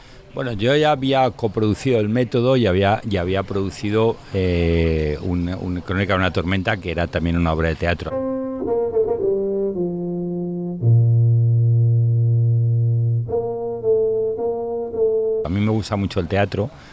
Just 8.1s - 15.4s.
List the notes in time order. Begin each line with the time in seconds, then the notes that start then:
8.10 C4
8.66 A#3
8.92 A3
9.06 A#3
9.22 G3
9.74 F3
10.81 A#2
13.28 A#3
13.82 A3
14.37 A#3
14.93 A3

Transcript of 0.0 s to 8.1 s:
Bueno, yo ya había coproducido el método y había, ya había producido eh, un, Crónica de una tormenta, que era también una obra de teatro.